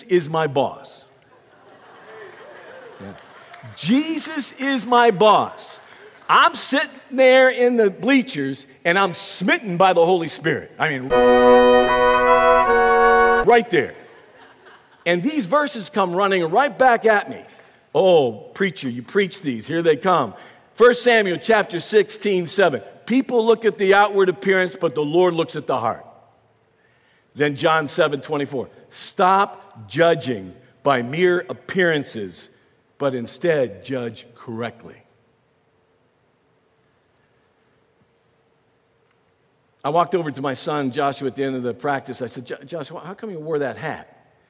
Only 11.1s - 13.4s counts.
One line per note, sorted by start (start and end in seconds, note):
11.10 11.87 B2
11.10 11.87 B3
11.10 11.87 F#4
11.10 12.25 D#5
11.87 12.65 B3
11.87 13.43 F#4
11.87 12.65 B4
12.25 12.64 E5
12.65 13.43 A#3
12.65 13.43 C#5
12.65 13.44 F#5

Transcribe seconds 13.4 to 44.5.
right there. And these verses come running right back at me. Oh, preacher, you preach these. Here they come. 1 Samuel chapter 16, 7. People look at the outward appearance, but the Lord looks at the heart. Then John 7, 24. Stop judging by mere appearances, but instead judge correctly. I walked over to my son Joshua at the end of the practice. I said, Joshua, how come you wore that hat?